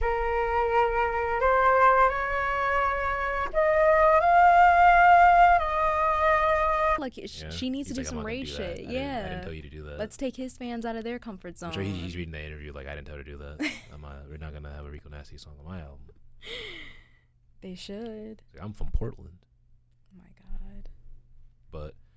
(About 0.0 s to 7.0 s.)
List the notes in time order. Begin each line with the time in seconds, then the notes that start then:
0.01 A#4
1.40 C5
2.09 C#5
3.53 D#5
4.20 F5
5.58 D#5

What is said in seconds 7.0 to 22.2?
Like it, Yeah. she needs He's to like, do some not gonna rage do that. shit. I didn't- yeah, I didn't tell you to do that. Let's take his fans out of their comfort zone. I'm sure he, he's reading the interview like I didn't tell her to do that. I'm not, we're not gonna have a Rico Nasty song on my album. they should. I'm from Portland, Oh my god. but